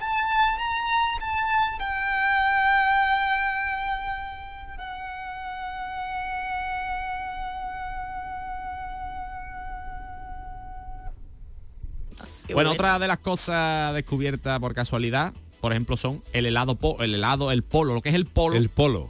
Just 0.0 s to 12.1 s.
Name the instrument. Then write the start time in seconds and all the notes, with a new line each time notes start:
violin
0.00 A5
0.58 A#5
1.20 A5
1.79 G5
4.77 F#5